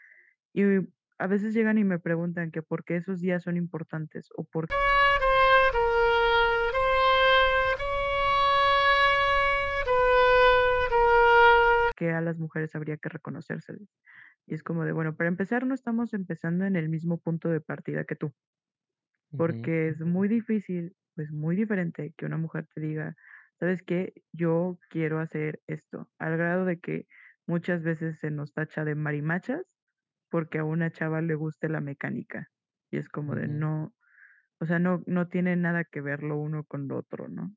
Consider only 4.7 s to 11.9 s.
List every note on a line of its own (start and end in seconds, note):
4.70 5.20 C#5
5.20 5.72 C5
5.73 6.72 A#4
6.72 7.76 C5
7.78 9.85 C#5
9.86 10.89 B4
10.90 11.92 A#4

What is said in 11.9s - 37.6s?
qué a las mujeres habría que reconocérseles. Y es como de, bueno, para empezar, no estamos empezando en el mismo punto de partida que tú porque es muy difícil, pues muy diferente que una mujer te diga, ¿sabes qué? Yo quiero hacer esto, al grado de que muchas veces se nos tacha de marimachas porque a una chava le guste la mecánica. Y es como de no, o sea, no, no tiene nada que ver lo uno con lo otro, ¿no?